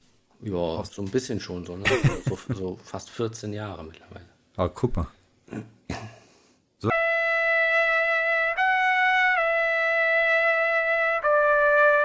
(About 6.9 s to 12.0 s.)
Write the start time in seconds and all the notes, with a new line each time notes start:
6.90 E5
8.57 F#5
9.36 E5
11.23 D5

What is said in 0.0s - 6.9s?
Ja, so ein bisschen schon so, ne? so, so fast 14 Jahre mittlerweile. Aber guck mal. So